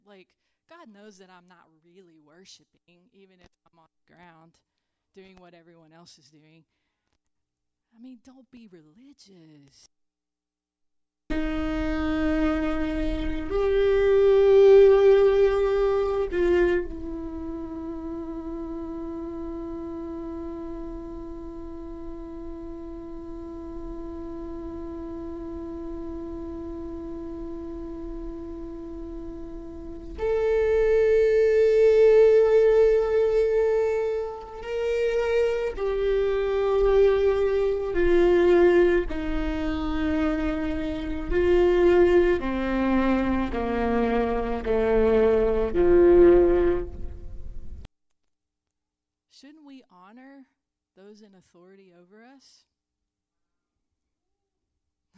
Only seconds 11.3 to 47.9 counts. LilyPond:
\new Staff \with { instrumentName = "viola" } { \time 4/4 \tempo 4 = 54 dis'2 g'2~ | g'8 f'8 e'2.~ | e'1~ | e'1~ |
e'4 a'2.~ | a'4 ais'4 g'2 | f'4 dis'2 f'4 | c'4 ais4 a4 f4 | }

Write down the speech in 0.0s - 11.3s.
Like God knows that I'm not really worshiping, even if I'm on the ground doing what everyone else is doing. I mean, don't be religious.